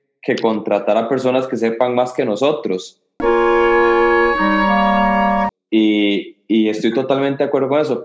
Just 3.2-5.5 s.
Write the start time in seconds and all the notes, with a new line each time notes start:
3.20 A#3 F4 C#5 G#5
4.33 G3 D#4 A#5
4.67 A#3